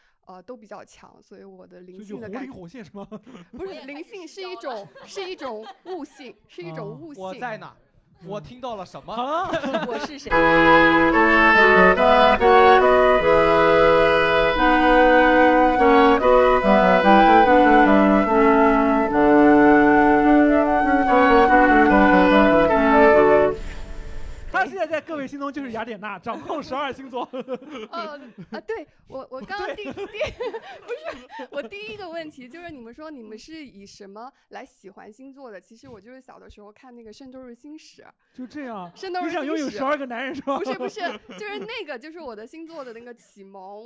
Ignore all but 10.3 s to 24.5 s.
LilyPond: <<
  \new Staff \with { instrumentName = "flute" } { \time 4/4 \tempo 4 = 145 b'2 cis''4 dis''4 | e''4 fis''4 dis''4 e''4~ | e''2~ e''16 fis''4.~ fis''16~ | fis''2~ fis''16 dis''4 e''8.~ |
e''16 g''4 fis''4 e''4.~ e''16~ | e''4~ e''16 fis''2~ fis''8.~ | fis''8 e''8 fis''2.~ | fis''4 e''4. d''4. | }
  \new Staff \with { instrumentName = "oboe" } { \time 4/4 gis'2 a'2 | b'4 cis''4 b'2~ | b'1~ | b'4~ b'16 cis''4 b'4.~ b'16~ |
b'2.~ b'16 a'8.~ | a'1~ | a'2 cis''4 fis'4 | b'2 a'2 | }
  \new Staff \with { instrumentName = "clarinet" } { \time 4/4 e'2. fis'4 | b4 fis'2 gis'4~ | gis'2~ gis'16 dis'4.~ dis'16~ | dis'4~ dis'16 cis'4 fis'4 b8.~ |
b16 e'4 d'2 cis'8.~ | cis'4~ cis'16 d'2~ d'8.~ | d'2 cis'4 d'4~ | d'2 cis'4 fis'4 | }
  \new Staff \with { instrumentName = "bassoon" } { \time 4/4 e2 a4 gis8 fis8 | gis4 ais4 b4 e4~ | e2~ e16 b4.~ b16~ | b4~ b16 ais4 b4 g8 fis16~ |
fis16 g8 a8 b8 a8 g4 a8.~ | a4~ a16 d2~ d8. | d'4. cis'8 b8 ais8 b8 a8 | g8 fis8 g8 e8 a4 d4 | }
>>